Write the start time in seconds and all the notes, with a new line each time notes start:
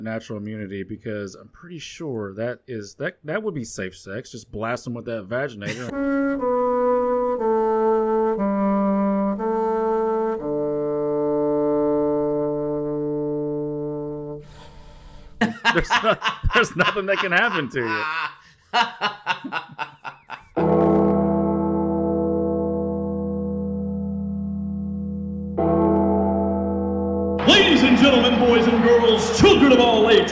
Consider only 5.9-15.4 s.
5.90 C#4
6.38 B3
7.38 A3
8.36 G3
9.37 A3
10.39 D3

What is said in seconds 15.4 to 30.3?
And there's, not, there's nothing that can happen to you. and gentlemen, boys and girls, children of all ages.